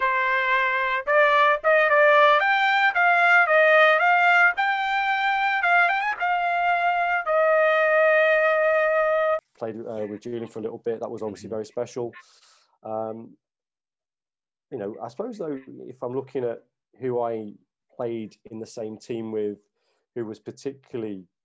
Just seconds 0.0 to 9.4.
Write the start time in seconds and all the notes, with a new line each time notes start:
0.00 C5
1.06 D5
1.63 D#5
1.89 D5
2.40 G5
2.94 F5
3.47 D#5
3.99 F5
4.57 G5
5.62 F5
5.88 G5
6.00 G#5
6.19 F5
7.25 D#5